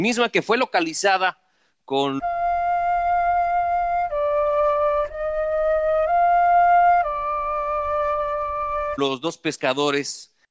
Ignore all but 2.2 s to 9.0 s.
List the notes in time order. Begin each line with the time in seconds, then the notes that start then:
2.20 F5
4.10 D5
5.09 D#5
6.06 F5
7.03 D5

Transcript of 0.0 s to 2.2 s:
misma que fue localizada con